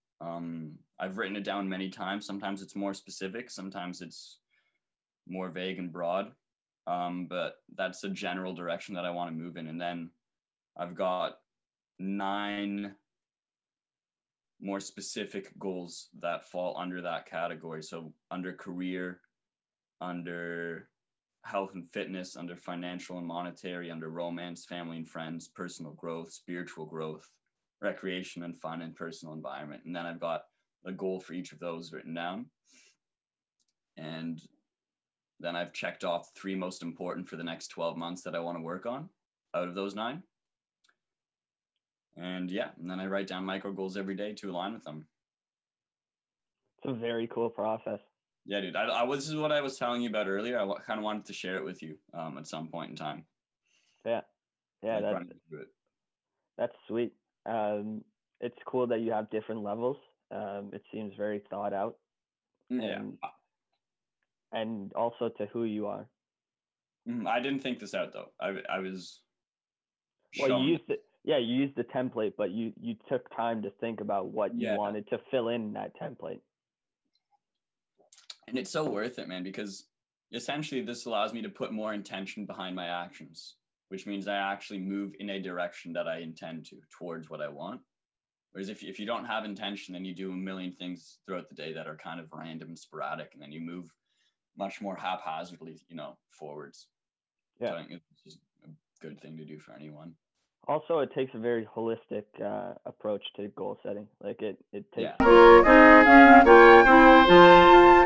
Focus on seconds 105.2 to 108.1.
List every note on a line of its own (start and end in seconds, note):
105.20 105.62 A#3
105.20 105.64 F4
105.20 105.61 A#4
105.20 105.63 C#5
105.63 106.05 C4
105.63 106.05 D#4
105.63 106.44 G#4
105.63 106.03 D#5
106.05 106.23 C#4
106.05 106.44 C#4
106.05 106.45 F5
106.23 106.44 C4
106.44 106.84 A#3
106.44 106.85 F4
106.44 106.84 C#5
106.44 107.27 G5
106.84 107.25 C4
106.84 107.26 E4
106.84 108.06 C5
107.26 107.67 F3
107.26 108.06 F4
107.26 108.06 A5
107.67 108.06 F4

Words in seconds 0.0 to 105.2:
Um, I've written it down many times. Sometimes it's more specific, sometimes it's more vague and broad. Um, but that's a general direction that I want to move in. And then I've got nine more specific goals that fall under that category. So under career, under health and fitness, under financial and monetary, under romance, family and friends, personal growth, spiritual growth, recreation and fun and personal environment. And then I've got a goal for each of those written down. And then I've checked off three most important for the next 12 months that I want to work on out of those nine. And yeah, and then I write down micro goals every day to align with them. It's a very cool process. Yeah, dude. I, I this is what I was telling you about earlier. I kind of wanted to share it with you um, at some point in time. Yeah, yeah, Like, that's that's sweet. Um, it's cool that you have different levels. Um, it seems very thought out, Yeah. and and also to who you are. Mhm. I didn't think this out though. I I was. Well, shown- you used it. Yeah, you used the template, but you you took time to think about what you Yeah. wanted to fill in that template. And it's so worth it, man, because essentially this allows me to put more intention behind my actions, which means I actually move in a direction that I intend to towards what I want. Whereas if, if you don't have intention, then you do a million things throughout the day that are kind of random and sporadic, and then you move much more haphazardly, you know, forwards. So Yeah. I think it's just a good thing to do for anyone. Also, it takes a very holistic uh, approach to goal setting. Like it, it takes Yeah.